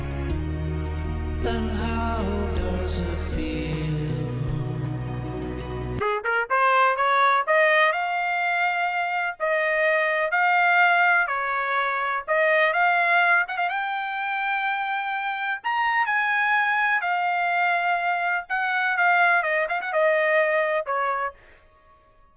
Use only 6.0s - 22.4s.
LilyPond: \new Staff \with { instrumentName = "trumpet" } { \time 4/4 \tempo 4 = 125 gis'8 ais'8 c''4 cis''4 dis''4 | f''2. dis''4~ | dis''4 f''2 cis''4~ | cis''4 dis''4 f''4. fis''16 f''16 |
g''1 | ais''4 gis''2 f''4~ | f''2 fis''4 f''4 | dis''8 f''16 fis''16 dis''2 cis''4 | }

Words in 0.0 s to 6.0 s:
Then how does it feel?